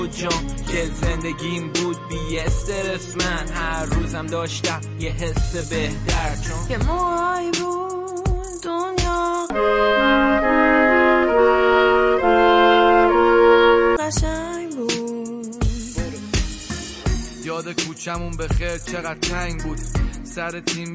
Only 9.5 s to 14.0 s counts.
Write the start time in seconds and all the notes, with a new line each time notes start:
9.50 G#3 G#4 C5 D#5
9.95 C#4
10.40 C4 D#4 G#4
10.87 F4
11.27 A#3 A#4
11.33 F#4
12.17 A3 F4 C5 F5
13.08 A#3 A#4 C#5